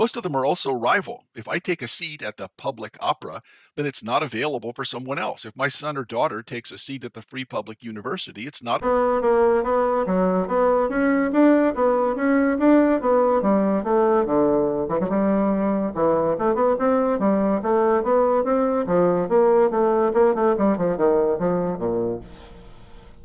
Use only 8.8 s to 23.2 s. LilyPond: \new Staff \with { instrumentName = "bassoon" } { \time 4/4 \tempo 4 = 143 b4 ais4 b4 fis4 | b4 cis'4 d'4 b4 | cis'4 d'4 b4 g4 | a4 d4. e16 fis16 g4~ |
g4 e4 a8 b8 c'4 | g4 a4 b4 c'4 | f4 ais4 a4 ais8 a8 | g8 f8 dis4 f4 ais,4 | }